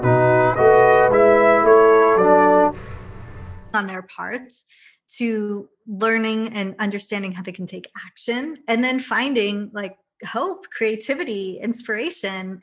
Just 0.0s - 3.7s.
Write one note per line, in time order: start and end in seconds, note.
0.00 0.57 B2
0.00 0.56 D#4
0.00 0.54 F#4
0.00 0.55 B4
0.55 1.09 A3
0.55 1.11 F#4
0.55 1.63 B4
0.55 1.09 D#5
1.09 1.62 G#3
1.09 2.19 E4
1.09 1.66 E5
1.62 2.15 A3
1.62 2.72 A4
1.62 2.17 C#5
2.15 2.69 F#3
2.15 2.74 D4
2.15 2.71 D5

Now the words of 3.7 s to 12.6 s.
on their part to learning and understanding how they can take action and then finding like hope, creativity, inspiration,